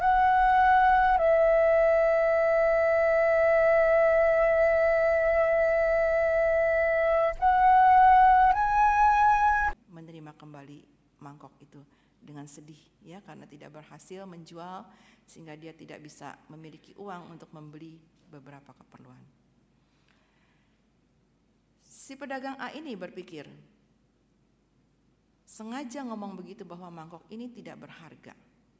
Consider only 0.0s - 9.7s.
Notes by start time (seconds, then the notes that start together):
0.00 F#5
1.17 E5
7.39 F#5
8.52 G#5